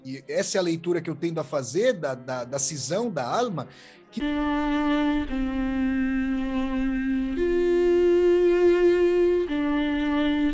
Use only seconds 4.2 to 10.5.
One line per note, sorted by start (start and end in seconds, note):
4.20 5.25 D4
5.29 7.37 C4
7.37 9.47 F4
9.48 10.53 D4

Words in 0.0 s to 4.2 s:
e essa é a leitura que eu tendo a fazer da, da, da cisão da alma, que